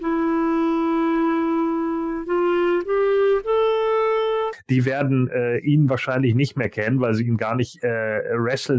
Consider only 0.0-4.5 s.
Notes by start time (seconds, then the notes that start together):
0.00 E4
2.26 F4
2.84 G4
3.43 A4